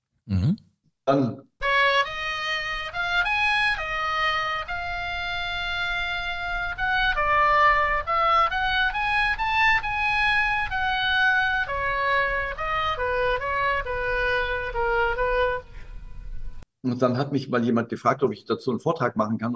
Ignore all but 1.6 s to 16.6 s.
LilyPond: \new Staff \with { instrumentName = "oboe" } { \time 4/4 \tempo 4 = 137 cis''4 dis''2 f''8. gis''16~ | gis''4 dis''2 f''4~ | f''2.~ f''8. fis''16~ | fis''8. d''2 e''4 fis''16~ |
fis''8. gis''4 a''4 gis''4~ gis''16~ | gis''8. fis''2~ fis''16 cis''4~ | cis''4 dis''4 b'4 cis''4 | b'2 ais'4 b'4 | }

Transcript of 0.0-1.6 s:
Mhm. Dann